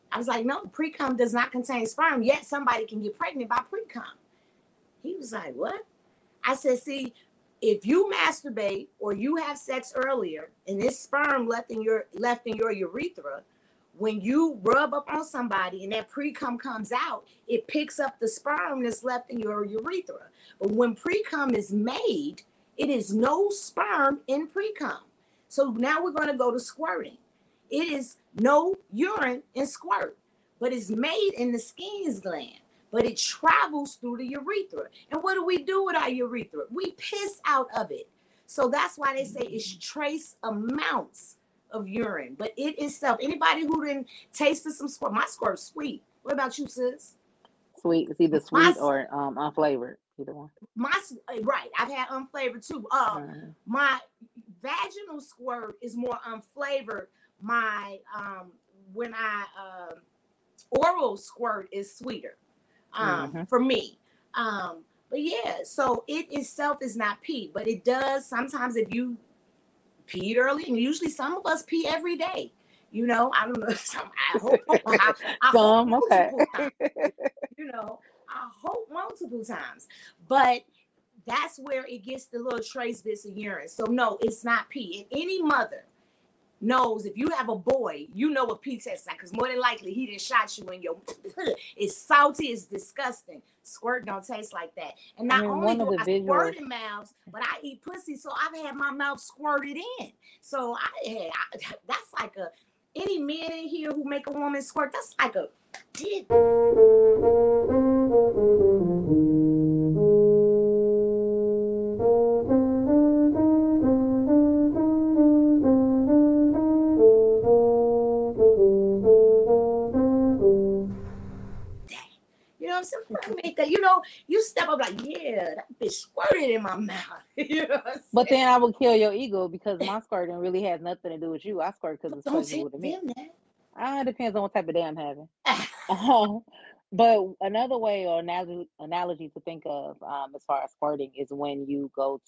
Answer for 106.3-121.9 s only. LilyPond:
\new Staff \with { instrumentName = "tuba" } { \time 4/4 \tempo 4 = 132 ais4 a4 ais4 c'4 | ais8 gis8 g8 f8 dis2 | gis1~ | gis8 ais4 c'4 d'4 dis'8~ |
dis'8 c'4 d'4 dis'4 d'8~ | d'8 c'4 d'4 dis'4 a8~ | a8 ais2 a8 g4 | a4 ais4 c'4 g4 | }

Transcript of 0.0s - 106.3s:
I was like, No, pre cum does not contain sperm, yet somebody can get pregnant by pre cum. He was like, What? I said, See, if you masturbate or you have sex earlier and this sperm left in your left in your urethra, when you rub up on somebody and that pre-cum comes out, it picks up the sperm that's left in your urethra. But when pre-cum is made, it is no sperm in pre-cum. So now we're going to go to squirting. It is no urine in squirt, but it's made in the Skene's gland but it travels through the urethra. And what do we do with our urethra? We piss out of it. So that's why they say it's trace amounts of urine, but it itself. Anybody who didn't tasted some squirt, my squirt's sweet. What about you, sis? Sweet. It's either sweet my, or um, unflavored. Either one. My eh, right. I've had unflavored too. Uh, uh-huh. my vaginal squirt is more unflavored. My um, when I uh, oral squirt is sweeter um, mm-hmm. for me. Um, but yeah, so it itself is not pee, but it does sometimes if you peed early, and usually some of us pee every day. You know, I don't know. Some, I hope, I, I some, hope okay. you know, I hope multiple times, but that's where it gets the little trace bits of urine. So no, it's not pee. And any mother knows if you have a boy, you know what pee tastes like because more than likely he didn't shot you in your. it's salty, it's disgusting. Squirt don't taste like that. And not I mean, only do I visuals. squirt in mouths, but I eat pussy, so I've had my mouth squirted in. So I, had, I that's like a any man in here who make a woman squirt. That's like a did